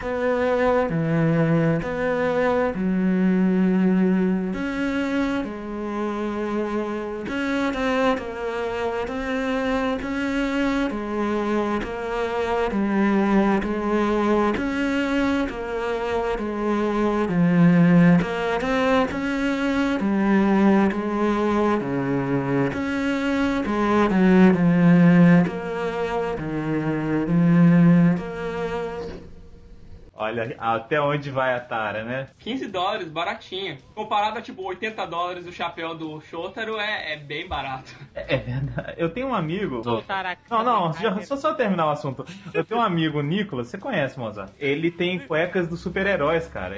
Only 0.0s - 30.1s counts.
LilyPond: \new Staff \with { instrumentName = "cello" } { \time 4/4 \tempo 4 = 66 b4 e4 b4 fis4~ | fis4 cis'4 gis2 | cis'8 c'8 ais4 c'4 cis'4 | gis4 ais4 g4 gis4 |
cis'4 ais4 gis4 f4 | ais8 c'8 cis'4 g4 gis4 | cis4 cis'4 gis8 fis8 f4 | ais4 dis4 f4 ais4 | }